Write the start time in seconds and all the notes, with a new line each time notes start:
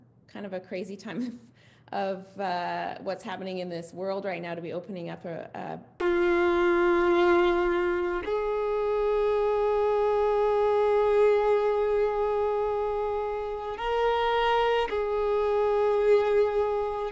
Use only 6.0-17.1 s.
6.00 F4
8.25 G#4
13.77 A#4
14.89 G#4